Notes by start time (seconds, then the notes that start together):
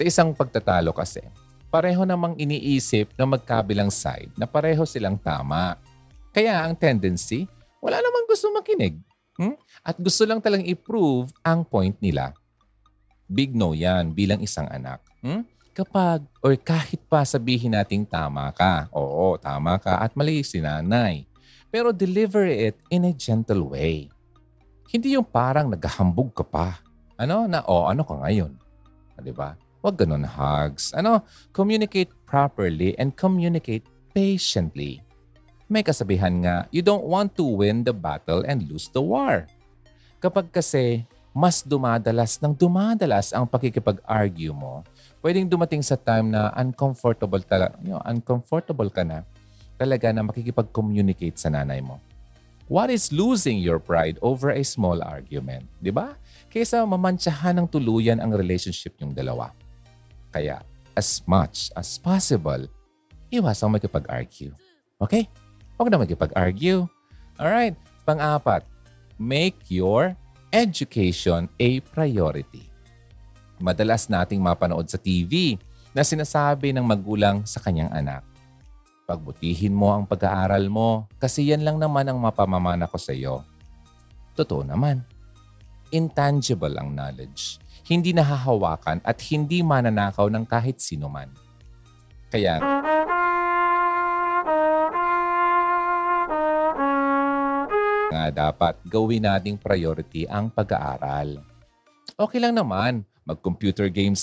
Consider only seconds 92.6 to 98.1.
92.60 C#4
92.83 D#4
93.08 F4
94.45 D#4
94.92 F4
96.29 D#4
96.76 C#4
97.70 G#4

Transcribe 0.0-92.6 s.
isang pagtatalo kasi, pareho namang iniisip na magkabilang side na pareho silang tama. Kaya ang tendency, wala namang gusto makinig. Hmm? At gusto lang talang i-prove ang point nila. Big no yan bilang isang anak. Hmm? Kapag or kahit pa sabihin nating tama ka, oo, tama ka at mali si nanay. Pero deliver it in a gentle way. Hindi yung parang naghahambog ka pa. Ano? Na, oh, ano ka ngayon? Ah, di ba? Huwag ganun hugs. Ano? Communicate properly and communicate patiently. May kasabihan nga, you don't want to win the battle and lose the war. Kapag kasi mas dumadalas ng dumadalas ang pakikipag-argue mo, pwedeng dumating sa time na uncomfortable talaga, you know, uncomfortable ka na talaga na makikipag-communicate sa nanay mo. What is losing your pride over a small argument? Di ba? Kaysa mamantsahan ng tuluyan ang relationship yung dalawa. Kaya, as much as possible, iwasang makipag-argue. Okay? Huwag na makipag-argue. Alright. Pang-apat, make your education a priority. Madalas nating mapanood sa TV na sinasabi ng magulang sa kanyang anak, Pagbutihin mo ang pag-aaral mo kasi yan lang naman ang mapamamana ko sa iyo. Totoo naman. Intangible ang knowledge. Hindi nahahawakan at hindi mananakaw ng kahit sino man. Kaya